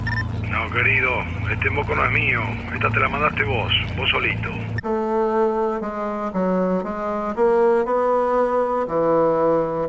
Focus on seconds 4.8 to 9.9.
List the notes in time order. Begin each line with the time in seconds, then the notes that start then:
4.83 A3
5.80 G#3
6.33 F#3
6.83 G#3
7.35 A#3
7.85 B3
8.87 E3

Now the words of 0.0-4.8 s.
No, querido, este moco no es mío. Esta te la mandaste vos, vos solito.